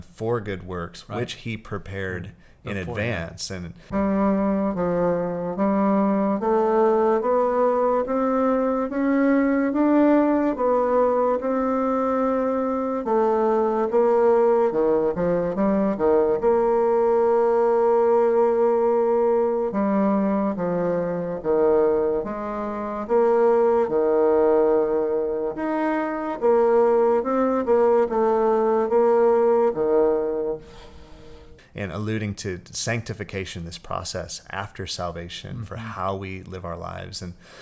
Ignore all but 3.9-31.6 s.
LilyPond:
\new Staff \with { instrumentName = "bassoon" } { \time 4/4 \tempo 4 = 72 g4 f4 g4 a4 | b4 c'4 cis'4 d'4 | b4 c'2 a4 | ais4 dis8 f8 g8 dis8 ais4~ |
ais2. g4 | f4 dis4 gis4 ais4 | dis2 dis'4 ais4 | c'8 ais8 a4 ais4 dis4 | }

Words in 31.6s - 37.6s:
and alluding to sanctification this process after salvation mm-hmm. for how we live our lives and